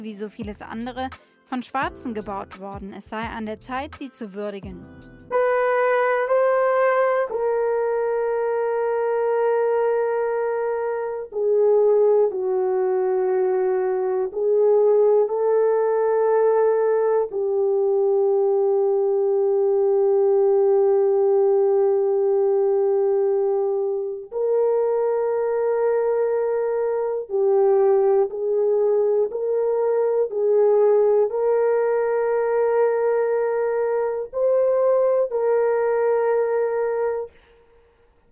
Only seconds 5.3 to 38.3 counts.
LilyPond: \new Staff \with { instrumentName = "horn" } { \time 4/4 \tempo 4 = 60 b'4 c''4 ais'2~ | ais'2 gis'4 fis'4~ | fis'4 gis'4 a'2 | g'1~ |
g'2. ais'4~ | ais'2 g'4 gis'4 | ais'4 gis'4 ais'2~ | ais'4 c''4 ais'2 | }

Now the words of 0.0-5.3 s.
wie so vieles andere, von Schwarzen gebaut worden. Es sei an der Zeit, sie zu würdigen.